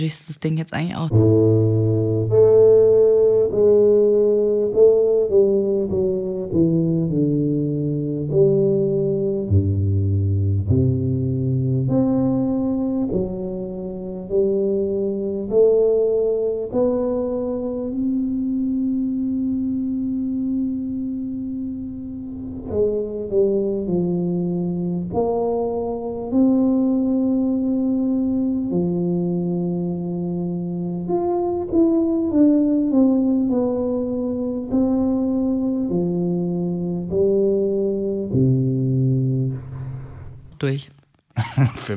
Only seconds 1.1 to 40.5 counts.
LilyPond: \new Staff \with { instrumentName = "tuba" } { \time 4/4 \tempo 4 = 50 a,4 a4 gis4 a8 g8 | fis8 e8 d4 g4 g,4 | c4 c'4 fis4 g4 | a4 b4 c'2~ |
c'2 gis8 g8 f4 | ais4 c'2 f4~ | f4 f'8 e'8 d'8 c'8 b4 | c'4 f4 g4 c4 | }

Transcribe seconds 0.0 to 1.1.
dich ist das Ding jetzt eigentlich auch